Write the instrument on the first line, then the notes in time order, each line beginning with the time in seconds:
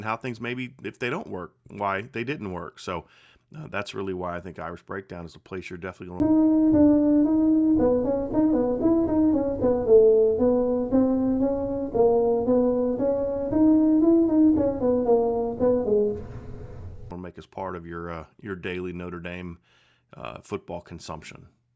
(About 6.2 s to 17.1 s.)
tuba
6.20 D#4
6.73 D4
7.24 D#4
7.79 B3
8.04 C#4
8.33 D#4
8.52 B3
8.80 E4
9.07 D#4
9.33 C#4
9.61 B3
9.86 A3
10.38 B3
10.91 C4
11.39 C#4
11.93 A#3
12.46 B3
12.98 C#4
13.51 D#4
14.01 E4
14.27 D#4
14.56 C#4
14.80 B3
15.05 A#3
15.59 B3
15.85 G#3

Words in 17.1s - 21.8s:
want to make as part of your uh, your daily Notre Dame uh, football consumption.